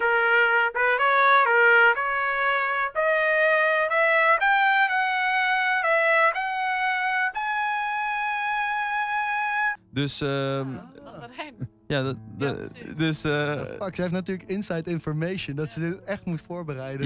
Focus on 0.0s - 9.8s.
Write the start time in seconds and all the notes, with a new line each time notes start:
0.00 A#4
0.75 B4
0.98 C#5
1.45 A#4
1.95 C#5
2.95 D#5
3.89 E5
4.40 G5
4.88 F#5
5.83 E5
6.34 F#5
7.33 G#5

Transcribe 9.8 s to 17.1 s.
Dus, ehm, ja, dat- Ja, de- precies. dus eh, Fuck, ze heeft natuurlijk inside information. Dat ze dit echt moet voorbereiden.